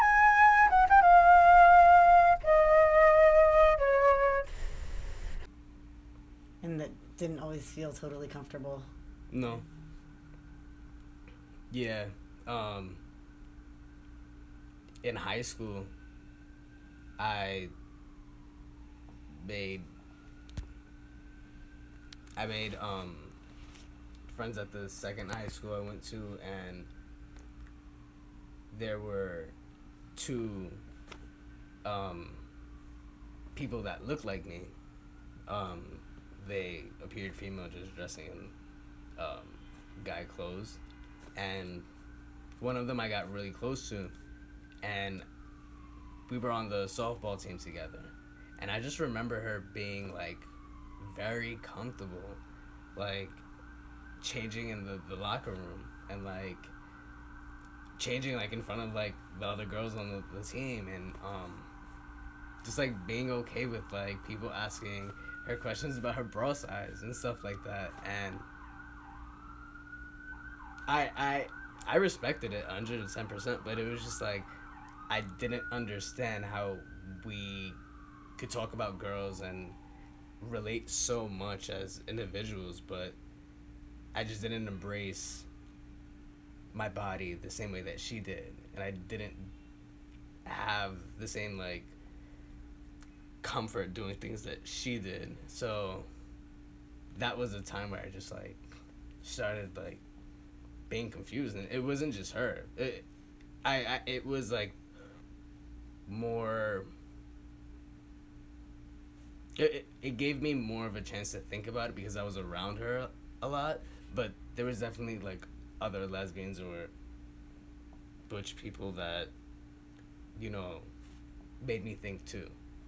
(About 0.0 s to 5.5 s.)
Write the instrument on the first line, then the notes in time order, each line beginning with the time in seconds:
flute
0.00 G#5
0.69 F#5
0.89 G5
1.01 F5
2.43 D#5
3.77 C#5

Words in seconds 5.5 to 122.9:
And that didn't always feel totally comfortable. No. Yeah. Um in high school I made I made um friends at the second high school I went to and there were two um people that looked like me. Um they appeared female just dressing in um, guy clothes, and one of them I got really close to, and we were on the softball team together, and I just remember her being like very comfortable, like changing in the, the locker room and like changing like in front of like the other girls on the, the team and um just like being okay with like people asking her questions about her bra size and stuff like that. And I I I respected it 110% but it was just like I didn't understand how we could talk about girls and relate so much as individuals but I just didn't embrace my body the same way that she did and I didn't have the same like comfort doing things that she did. So that was a time where I just like started like being confused and it wasn't just her. It I, I it was like more it, it gave me more of a chance to think about it because I was around her a lot, but there was definitely like other lesbians or butch people that you know made me think too.